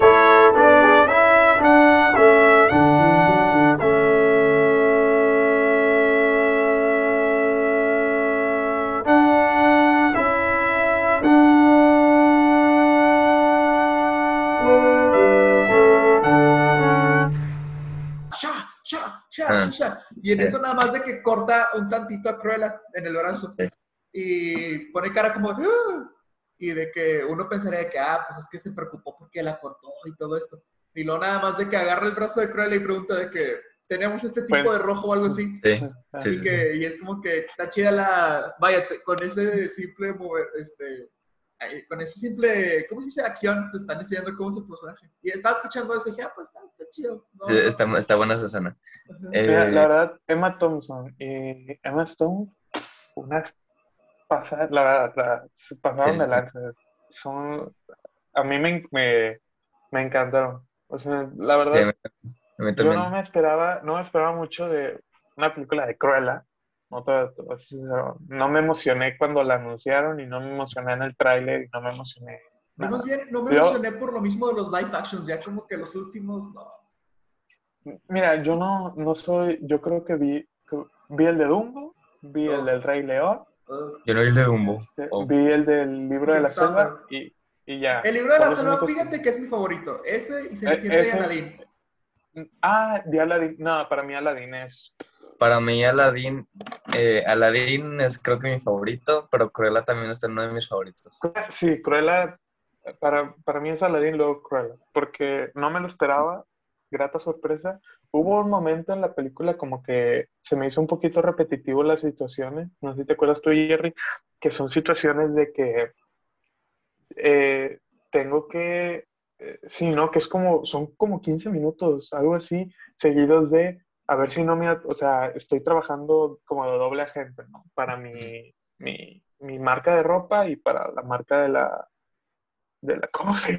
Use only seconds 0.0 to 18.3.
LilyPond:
<<
  \new Staff \with { instrumentName = "trumpet" } { \time 4/4 \tempo 4 = 111 cis''4 d''4 e''4 fis''4 | e''4 fis''2 e''4~ | e''1~ | e''1~ |
e''8. fis''2 e''4~ e''16~ | e''8. fis''2.~ fis''16~ | fis''1 | e''2 fis''2 | }
  \new Staff \with { instrumentName = "horn" } { \time 4/4 a'4. gis'8 a'2~ | a'1~ | a'1~ | a'1~ |
a'1~ | a'1~ | a'2. b'4~ | b'4 a'2. | }
  \new Staff \with { instrumentName = "trombone" } { \time 4/4 e'4 d'4 e'4 d'4 | cis'4 d'2 cis'4~ | cis'1~ | cis'1~ |
cis'8. d'2 e'4~ e'16~ | e'8. d'2.~ d'16~ | d'1~ | d'4 cis'4 d'4 cis'4 | }
  \new Staff \with { instrumentName = "tuba" } { \time 4/4 a4 b4 cis'4 d'4 | a4 d8 e8 fis8 d8 a4~ | a1~ | a1~ |
a8. d'2 cis'4~ cis'16~ | cis'8. d'2.~ d'16~ | d'2. b4 | g4 a4 d2 | }
>>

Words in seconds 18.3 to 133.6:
sha, sha, sha, Ah. sha, sha. Y en eso nada más de que corta un tantito a Cruella en el brazo. Y pone cara como, "Ah", y de que uno pensaría de que, ah, pues es que se preocupó porque la cortó y todo esto. Y luego nada más de que agarra el brazo de Cruella y pregunta de que tenemos este tipo Bueno. de rojo o algo así. Sí, sí, y, sí, que, y es como que está chida la. Vaya, te- con ese simple mover, este. Con ese simple, ¿cómo se dice? Acción, te están enseñando cómo es el personaje. Y estaba escuchando eso y dije, ah, pues está, está chido. No, sí. Está, está buena esa escena. Eh, la verdad, Emma Thompson y Emma Stone, unas pasadas, la verdad, se pasaron Sí, de sí. lanza. Son, a mí me, me, me encantaron. O sea, la verdad, yo no me esperaba, no me esperaba mucho de una película de Cruella. No, me emocioné cuando la anunciaron y no me emocioné en el tráiler y no me emocioné. Nada. más bien no me Yo- emocioné por lo mismo de los live actions, ya como que los últimos, no. Mira, yo no, no soy, yo creo que vi, vi el de Dumbo, vi el del Rey León, Uh, Yo no vi el de Dumbo. este, Oh. vi el del libro de la selva y, y ya. el libro de la selva, únicos- fíjate que es mi favorito. Ese y Cenicienta y ese- Aladdin. Ah, de Aladdin, no, para mí Aladdin es, Para mí, Aladdin, eh, Aladdin es creo que mi favorito, pero Cruella también está en uno de mis favoritos. sí, Cruella, para, para mí es Aladdin, luego Cruella, porque no me lo esperaba, grata sorpresa. Hubo un momento en la película como que se me hizo un poquito repetitivo las situaciones, no sé si te acuerdas tú, Jerry, que son situaciones de que eh, tengo que, eh, sí, ¿no? Que es como, son como 15 minutos, algo así, seguidos de, a ver si no me, o sea, estoy trabajando como de doble agente, ¿no? Para mi, mi, mi marca de ropa y para la marca de la, de la, ¿cómo se